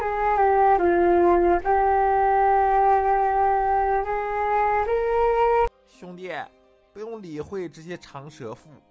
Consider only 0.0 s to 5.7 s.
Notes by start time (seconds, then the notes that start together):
0.00 G#4
0.37 G4
0.78 F4
1.64 G4
4.04 G#4
4.86 A#4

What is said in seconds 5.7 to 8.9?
兄弟，不用理会这些长舌妇，